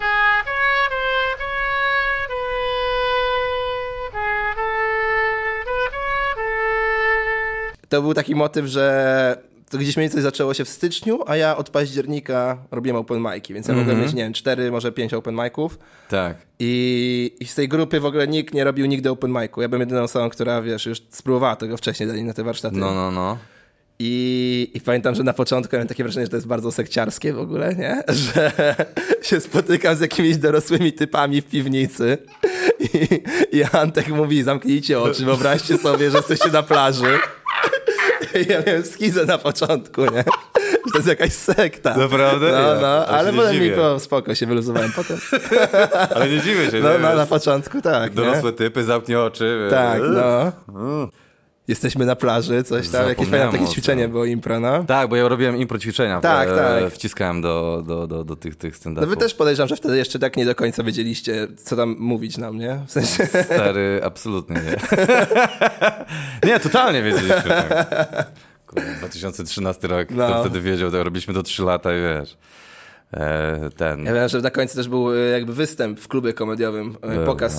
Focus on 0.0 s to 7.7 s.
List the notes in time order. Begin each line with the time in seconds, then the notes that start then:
0.00 G#4
0.45 C#5
0.90 C5
1.39 C#5
2.28 B4
4.13 G#4
4.56 A4
5.66 B4
5.92 C#5
6.36 A4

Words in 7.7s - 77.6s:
To był taki motyw, że to gdzieś mniej więcej zaczęło się w styczniu, a ja od października robiłem open mic'i, więc ja mogłem Mhm. mieć, nie wiem, 4, może 5 open mic'ów. Tak. I, I z tej grupy w ogóle nikt nie robił nigdy open mic'u. Ja byłem jedyną osobą, która, wiesz, już spróbowała tego wcześniej dali na te warsztaty. No, no, no. I, I pamiętam, że na początku miałem takie wrażenie, że to jest bardzo sekciarskie w ogóle, nie? Że się spotykam z jakimiś dorosłymi typami w piwnicy i, i Antek mówi, zamknijcie oczy, wyobraźcie sobie, że jesteście na plaży. I ja miałem schizę na początku, nie? Że to jest jakaś sekta. Naprawdę? No, no, ale nie potem mi było spoko, się wyluzowałem potem. Ale nie dziwię się. No, nie, no na początku tak, nie? Dorosłe typy, zamknij oczy. Tak, no. Jesteśmy na plaży, coś tam, jakieś fajne takie ćwiczenie było impro, no. Tak, bo ja robiłem impro ćwiczenia. Tak, e, tak. Wciskałem do, do, do, do tych, tych stand No wy też podejrzewam, że wtedy jeszcze tak nie do końca wiedzieliście, co tam mówić nam, nie? W sensie... Stary, absolutnie nie. nie, totalnie wiedzieliśmy. Tak. Kurde, 2013 rok, No. to wtedy wiedział, to robiliśmy to 3 lata i wiesz. E, ten. Ja wiem, że na końcu też był e, jakby występ w klubie komediowym, Był, pokaz